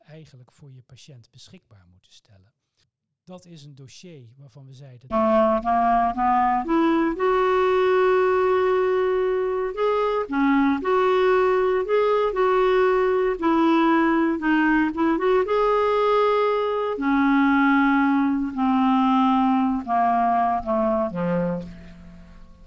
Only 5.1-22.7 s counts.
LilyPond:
\new Staff \with { instrumentName = "clarinet" } { \time 4/4 \tempo 4 = 116 a4 ais4 b4 e'4 | fis'1~ | fis'4 gis'4 cis'4 fis'4~ | fis'4 gis'4 fis'2 |
e'2 dis'4 e'8 fis'8 | gis'2. cis'4~ | cis'2 c'2~ | c'8 ais4. a4 f4 | }